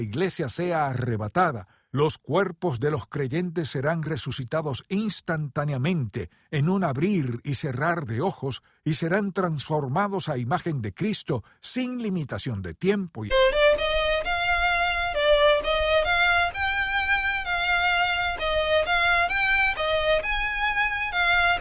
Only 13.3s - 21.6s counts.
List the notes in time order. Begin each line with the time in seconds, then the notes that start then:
13.30 C5
13.52 D5
13.77 D#5
14.24 F5
15.14 D5
15.64 D#5
16.04 F5
16.54 G5
17.44 F5
18.39 D#5
18.86 F5
19.28 G5
19.76 D#5
20.23 G#5
21.12 F5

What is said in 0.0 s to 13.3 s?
iglesia sea arrebatada, los cuerpos de los creyentes serán resucitados instantáneamente en un abrir y cerrar de ojos y serán transformados a imagen de Cristo sin limitación de tiempo y